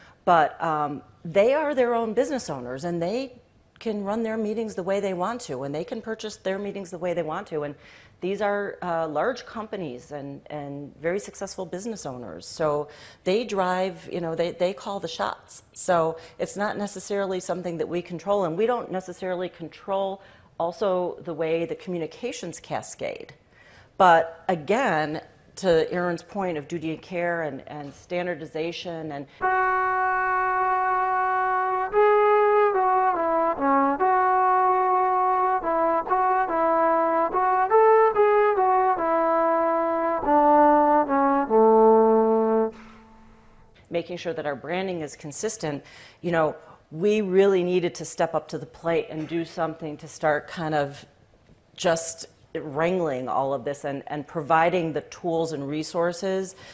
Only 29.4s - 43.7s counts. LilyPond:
\new Staff \with { instrumentName = "trombone" } { \time 4/4 \tempo 4 = 144 fis'1~ | fis'2 gis'2 | fis'4 e'4 cis'4 fis'4~ | fis'2. e'4 |
fis'4 e'2 fis'4 | a'4 gis'4 fis'4 e'4~ | e'2 d'2 | cis'4 a2. | }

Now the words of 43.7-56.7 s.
making sure that our branding is consistent, you know, we really needed to step up to the plate and do something to start kind of just wrangling all of this and, and providing the tools and resources